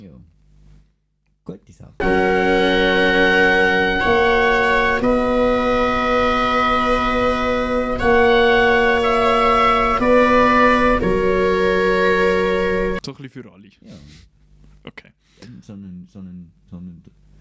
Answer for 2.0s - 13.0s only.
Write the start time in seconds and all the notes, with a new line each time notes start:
2.00 F#3 C#4 A#4 F#5
4.00 A#3 F#4 C#5
5.00 B3 B4 D#5
7.99 A#3 C#5 F#5
9.03 E5
9.99 B3 B4 D5
11.00 F#3 A#4 C#5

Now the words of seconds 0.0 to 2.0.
ja. Gute Sache.